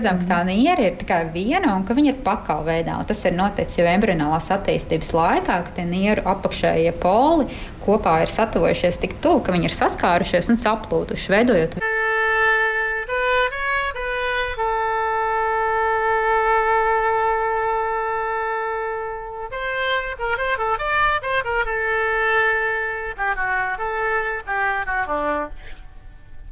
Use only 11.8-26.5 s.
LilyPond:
\new Staff \with { instrumentName = "oboe" } { \time 4/4 \tempo 4 = 140 a'2. b'4 | cis''4 b'4. a'4.~ | a'1~ | a'1~ |
a'2 c''4. ais'8 | c''8 a'8 d''4 c''8 ais'8 a'4~ | a'2~ a'8 g'8 fis'4 | a'4. g'4 fis'8 d'4 | }